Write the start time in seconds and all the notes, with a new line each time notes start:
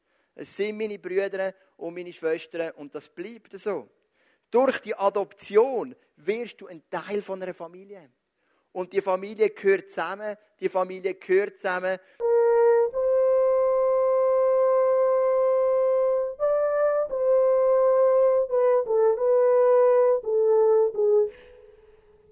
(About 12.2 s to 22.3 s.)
12.20 A#4
12.93 C5
16.39 D5
17.10 C5
18.49 B4
18.86 A4
19.17 B4
20.23 A4
20.94 G#4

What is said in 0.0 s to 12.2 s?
Es sind meine Brüder und meine Schwestern und das bleibt so. Durch die Adoption wirst du ein Teil von einer Familie. Und die Familie gehört zusammen, die Familie gehört zusammen,